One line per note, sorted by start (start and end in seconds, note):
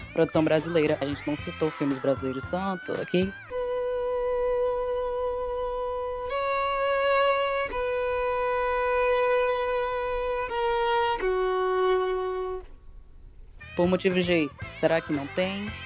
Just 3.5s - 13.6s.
3.50 6.29 B4
6.29 7.69 C#5
7.71 10.49 B4
10.49 11.18 A#4
11.21 12.60 F#4